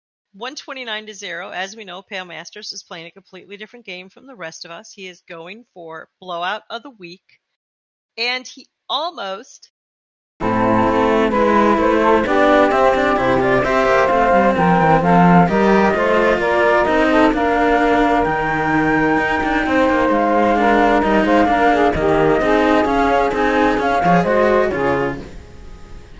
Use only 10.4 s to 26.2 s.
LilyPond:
<<
  \new Staff \with { instrumentName = "flute" } { \time 4/4 \tempo 4 = 130 a'2 b'4 c''4 | d''4 e''8 d''8 c''8 d''8 e''4 | f''4 g''4 f''4 dis''4~ | dis''4 d''4 dis''4 f''4~ |
f''4 g''2.~ | g''4 f''2 dis''8 f''8~ | f''4 dis''2 f''4 | gis''4 f''4 dis''4 cis''4 | }
  \new Staff \with { instrumentName = "saxophone" } { \time 4/4 e'2 b'4. a'8 | g'2. c''4~ | c''4 ais'4 a'4 ais'4 | c''4 ais'4. a'8 ais'4~ |
ais'1 | c''2 ais'4. c''8 | ais'8 gis'8 g'4 gis'2~ | gis'4. cis''8 c''4 gis'4 | }
  \new Staff \with { instrumentName = "cello" } { \time 4/4 c'2 e'2 | d'4 c'8 d'8 e'8 f'8 g'4 | c'2. g'4 | f'2 dis'4 d'4~ |
d'4 dis'2.~ | dis'2 d'4 dis'4 | d'4 ais4 dis'4 cis'4 | dis'4 cis'8 gis'8 fis'4 f'4 | }
  \new Staff \with { instrumentName = "cello" } { \time 4/4 a,4 a4 gis4 a4 | b4 c'4 c4 c'8 ais8 | a8 g8 f8 e8 f4 g4 | a4 ais4 c'4 ais4~ |
ais4 dis2 dis'8 d'8 | c'8 ais8 gis2 g8 gis8 | ais4 dis4 c'4 cis'4 | c'4 cis'8 f8 gis4 cis4 | }
>>